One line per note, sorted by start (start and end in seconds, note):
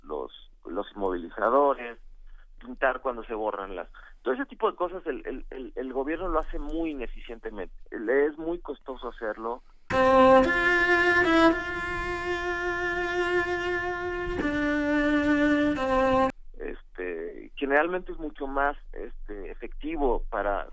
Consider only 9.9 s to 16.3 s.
9.91 10.44 C4
10.44 11.24 F4
11.24 11.52 E4
11.52 14.38 F4
14.41 15.76 D4
15.76 16.30 C4